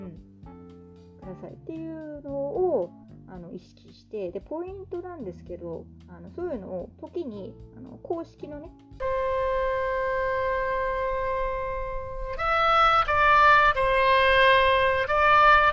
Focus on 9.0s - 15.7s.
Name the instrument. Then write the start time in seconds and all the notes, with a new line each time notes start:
oboe
9.00 C5
12.37 E5
13.07 D5
13.74 C5
15.08 D5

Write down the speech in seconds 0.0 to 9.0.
うんくださいっていうのをあの意識してでポイントなんですけどあのそういうのを時にあの公式のね